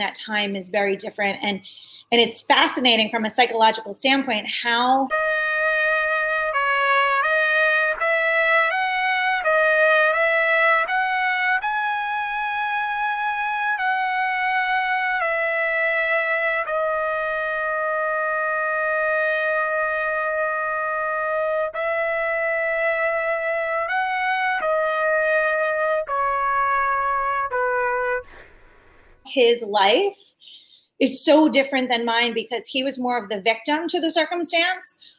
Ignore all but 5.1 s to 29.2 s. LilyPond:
\new Staff \with { instrumentName = "trumpet" } { \time 4/4 \tempo 4 = 83 dis''2 cis''4 dis''4 | e''4 fis''4 dis''4 e''4 | fis''4 gis''2. | fis''2 e''2 |
dis''1~ | dis''2. e''4~ | e''2 fis''4 dis''4~ | dis''4 cis''2 b'4 | }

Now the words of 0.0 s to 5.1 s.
that time is very different, and and it's fascinating from a psychological standpoint how